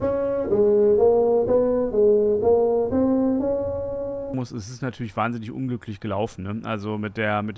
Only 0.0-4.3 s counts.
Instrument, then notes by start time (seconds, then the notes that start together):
tuba
0.00 C#4
0.49 G#3
0.98 A#3
1.47 B3
1.91 G#3
2.42 A#3
2.91 C4
3.39 C#4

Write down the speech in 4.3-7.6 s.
muss, es ist natürlich wahnsinnig unglücklich gelaufen. Ne? Also mit der, mit